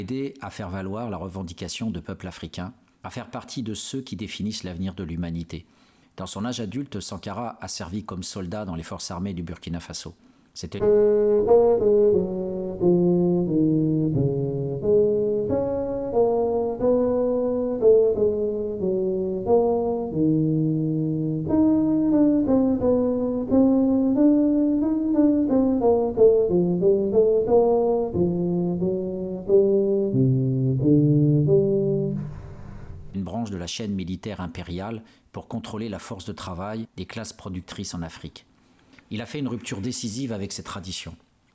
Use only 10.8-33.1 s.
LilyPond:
\new Staff \with { instrumentName = "tuba" } { \time 4/4 \tempo 4 = 90 gis4 ais8 gis8 fis4 f4 | dis4 cis4 gis4 cis'4 | ais4 b4. a8 gis4 | fis4 ais4 dis2 |
dis'4 d'8 c'8 b4 c'4 | d'4 dis'8 d'8 c'8 ais8 a8 f8 | g8 a8 ais4 f4 fis4 | g4 c4 d4 g4 | }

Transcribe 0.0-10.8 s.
aidé à faire valoir la revendication de peuples africains, à faire partie de ceux qui définissent l'avenir de l'humanité. Dans son âge adulte, Sankara a servi comme soldat dans les forces armées du Burkina Faso. C'était